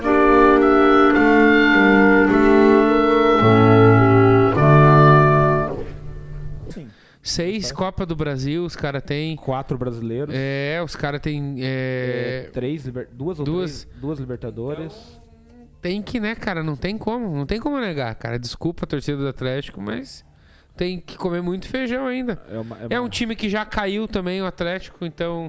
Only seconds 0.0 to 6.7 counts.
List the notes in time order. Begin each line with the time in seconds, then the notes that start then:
0.00 A#3 D4 G4 D5
0.61 E5
1.13 A3 A4 F5
1.72 G3 A#4
2.29 A3 G4 E5
2.87 A#4
3.40 A2 C#4 A4
3.97 G4
4.55 D3 A3 F#4 D5